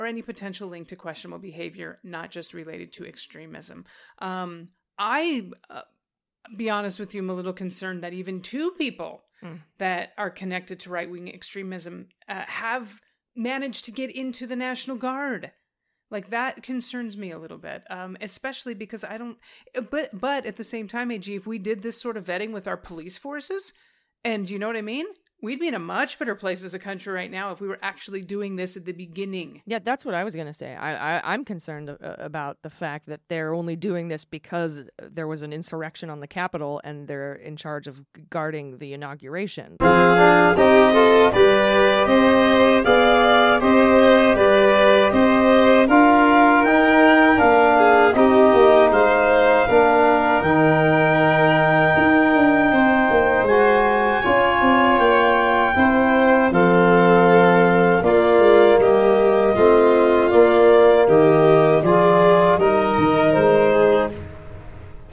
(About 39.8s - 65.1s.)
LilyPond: <<
  \new Staff \with { instrumentName = "clarinet" } { \time 4/4 \tempo 4 = 79 f''4 dis''4 d''4 dis''4 | f''4 dis''4 d''4 dis''4 | f''4 g''4 f''4 dis''4 | f''2 g''2~ |
g''2 gis''2 | g''2 f''2 | d''4 dis''2 d''4 | dis''4 d''4 dis''4 c''4 | }
  \new Staff \with { instrumentName = "violin" } { \time 4/4 gis'4 g'8 a'8 b'4 c''4 | d''4 c''4 b'4 c''4 | ais'2~ ais'8 gis'8 g'4 | c''4 ais'2.~ |
ais'4 c''2 cis''4~ | cis''4 c''4 a'2 | f'4 g'4 f'2 | g'4 gis'4 ais'4. gis'8 | }
  \new Staff \with { instrumentName = "trombone" } { \time 4/4 c'8 d'8 dis'8 f'8 g'2 | gis'4 g'2. | f'4 dis'4 d'4 dis'4~ | dis'4 d'4 dis'2~ |
dis'2 fis'4 f'4~ | f'4 e'4 c'2 | ais2 c'4 ais4~ | ais4 f'4 dis'2 | }
  \new Staff \with { instrumentName = "tuba" } { \time 4/4 f4 c'4 g4 c'4 | b4 c'4 g4 c'4 | d'4 dis'4 ais4 c'8 ais8 | gis4 ais4 dis2 |
dis'8 d'8 c'8 ais8 gis4 cis'8 c'8 | ais4 c'4 f2 | ais8 gis8 g4 a4 ais4 | dis4 f4 g8 dis8 gis4 | }
>>